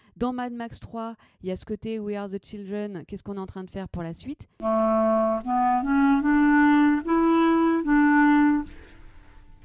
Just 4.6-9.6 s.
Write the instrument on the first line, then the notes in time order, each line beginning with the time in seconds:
clarinet
4.60 A3
5.44 B3
5.82 C#4
6.21 D4
7.04 E4
7.83 D4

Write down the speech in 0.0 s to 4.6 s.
Dans Mad Max 3, il y a ce côté We are the children, qu'est-ce qu'on est en train de faire pour la suite?